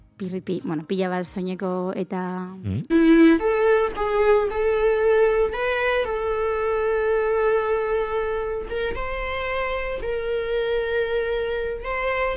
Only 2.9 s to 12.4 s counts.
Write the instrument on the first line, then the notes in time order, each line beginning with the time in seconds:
viola
2.90 E4
3.39 A4
3.96 G#4
4.50 A4
5.53 B4
6.04 A4
8.69 A#4
8.95 C5
10.01 A#4
11.84 C5